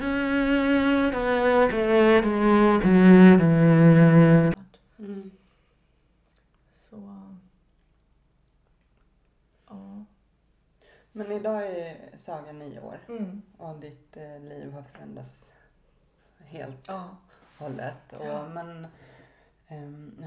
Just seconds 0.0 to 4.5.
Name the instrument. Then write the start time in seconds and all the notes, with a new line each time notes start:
cello
0.00 C#4
1.13 B3
1.71 A3
2.23 G#3
2.84 F#3
3.38 E3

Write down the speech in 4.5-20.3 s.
där. Mm. Så... Ja. Men idag är Saga nio år Mm. och ditt eh, liv har förändrats helt Ja. hållet. Och, Ja. Men ehm,